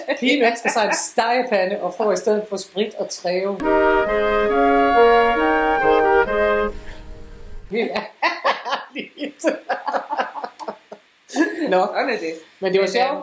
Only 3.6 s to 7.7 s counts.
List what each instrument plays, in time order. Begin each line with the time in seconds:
3.60 bassoon D#4, clarinet G4, oboe A#4, flute D#5
4.05 bassoon G#3, clarinet G#4, oboe C5
4.48 bassoon C#4, oboe C#5, flute F5
4.93 bassoon A#3, clarinet A#4
5.35 bassoon D#4, flute G5
5.80 bassoon D#3, clarinet G#4, oboe C5
6.02 clarinet G4, oboe A#4
6.24 bassoon G#3, clarinet G#4, oboe C5, flute D#5